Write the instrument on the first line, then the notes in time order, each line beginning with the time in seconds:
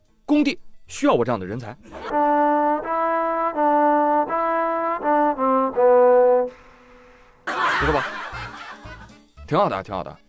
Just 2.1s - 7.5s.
trombone
2.10 D4
2.83 E4
3.55 D4
4.29 E4
5.01 D4
5.36 C4
5.75 B3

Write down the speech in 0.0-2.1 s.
工地需要我这样的人才，